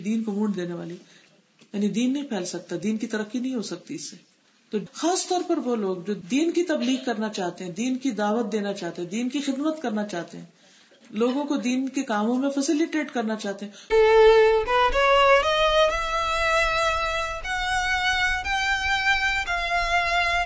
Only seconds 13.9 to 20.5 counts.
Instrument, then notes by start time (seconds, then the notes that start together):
violin
13.90 A4
14.66 B4
14.92 C#5
15.42 D#5
15.90 E5
17.44 F#5
18.44 G5
19.46 F5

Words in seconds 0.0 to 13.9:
دین کو موڈ دینے والی۔ یعنی دین نہیں پھیل سکتا، دین کی ترقی نہیں ہو سکتی اس سے۔ تو خاص طور پر وہ لوگ جو دین کی تبلیغ کرنا چاہتے ہیں، دین کی دعوت دینا چاہتے ہیں، دین کی خدمت کرنا چاہتے ہیں لوگوں کو دین کے کاموں میں فیسلٹیٹ کرنا چاہتے ہیں،